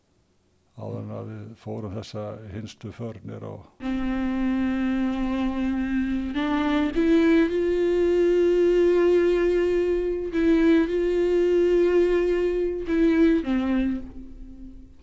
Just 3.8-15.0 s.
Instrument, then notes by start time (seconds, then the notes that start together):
viola
3.80 C4
6.34 D4
6.95 E4
7.49 F4
10.32 E4
10.88 F4
12.87 E4
13.43 C4